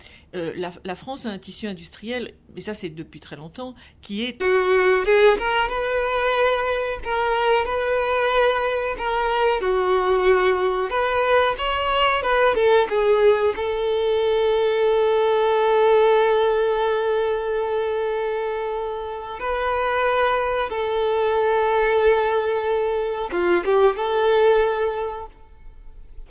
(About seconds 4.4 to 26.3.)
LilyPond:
\new Staff \with { instrumentName = "violin" } { \time 4/4 \tempo 4 = 92 fis'4 gis'8 ais'8 b'2 | ais'4 b'2 ais'4 | fis'2 b'4 cis''4 | b'8 a'8 gis'4 a'2~ |
a'1~ | a'2. b'4~ | b'4 a'2.~ | a'4 f'8 g'8 a'2 | }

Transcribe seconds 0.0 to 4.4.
euh, la, France a un tissu industriel, et ça c'est depuis très longtemps, qui est